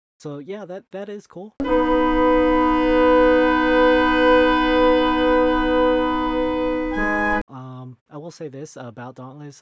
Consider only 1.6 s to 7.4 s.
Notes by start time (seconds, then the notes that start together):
1.60 B3 D#4 B4 F#5
6.91 G#3 G#5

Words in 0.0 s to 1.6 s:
so yeah, that that is cool.